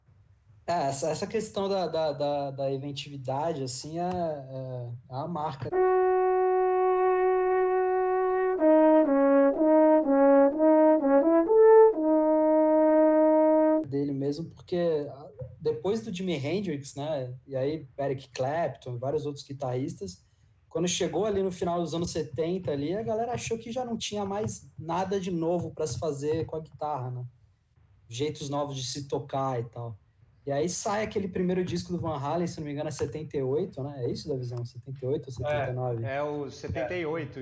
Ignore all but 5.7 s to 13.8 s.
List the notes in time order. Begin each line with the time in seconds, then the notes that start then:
5.72 F#4
8.58 D#4
9.05 C#4
9.56 D#4
10.03 C#4
10.52 D#4
10.99 C#4
11.21 E4
11.46 A4
11.93 D#4